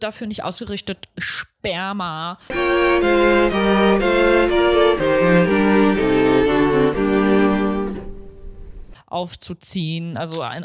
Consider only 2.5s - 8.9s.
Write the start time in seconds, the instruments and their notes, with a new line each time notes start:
2.50 cello A#3, viola F4, violin C#5 G5
3.01 cello G#3, violin C5 F5
3.49 cello G3, viola G4, violin A#4 D#5
3.99 cello A3, viola F4, violin C5 F5
4.48 cello A#3, violin A#4 D5
4.73 violin A4
4.98 cello D#3, viola D#4, violin G4 C5
5.21 cello F3
5.46 cello G3, viola D4, violin A#4
5.95 cello C3, viola D#4, violin A4
6.45 cello D3, viola D4, violin F#4
6.71 viola C4
6.92 cello G3, viola A#3, violin D4 G4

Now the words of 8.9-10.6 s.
aufzuziehen, also ein,